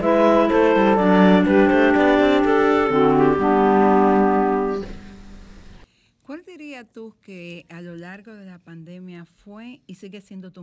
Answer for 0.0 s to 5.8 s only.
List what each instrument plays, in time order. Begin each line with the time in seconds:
0.00 cello G#3, clarinet E4 E5, saxophone B4
0.47 cello A3, saxophone A4, clarinet C5
0.75 cello G3
0.96 cello F#3, clarinet D4 D5
1.45 cello G3, saxophone G4, clarinet B4
1.68 cello A3, clarinet C5
1.94 cello B3, clarinet D5
2.19 cello C4
2.43 cello D4, clarinet A4
2.88 cello D3, clarinet C4, saxophone F#4
3.16 clarinet G4
3.36 cello G3, clarinet B3, saxophone D4